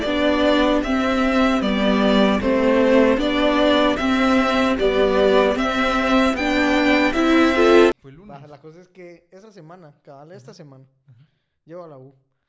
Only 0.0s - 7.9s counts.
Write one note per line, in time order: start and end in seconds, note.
0.00 0.82 B3
0.00 0.85 D4
0.00 7.53 G4
0.00 0.79 D5
0.82 1.61 C4
0.82 1.62 C4
0.82 1.61 E5
1.61 2.40 G3
1.61 2.40 B3
1.61 2.40 D5
2.40 3.17 A3
2.40 3.17 C4
2.40 3.19 C5
3.17 3.96 B3
3.17 3.96 D4
3.17 3.96 D5
3.96 4.77 C4
3.96 4.78 C4
3.96 4.75 E5
4.78 5.54 G3
4.78 5.56 B3
4.78 5.57 D5
5.54 6.33 C4
5.54 6.36 E5
6.33 7.12 B3
6.33 7.13 D4
6.33 7.12 G5
7.12 7.92 C4
7.12 7.53 E4
7.12 7.91 E5
7.55 7.92 F4
7.55 7.92 A4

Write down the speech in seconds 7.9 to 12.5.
Fue el lunes. Baja, la cosa es que esa semana, cabal, esta semana, Ajá. llego a la U.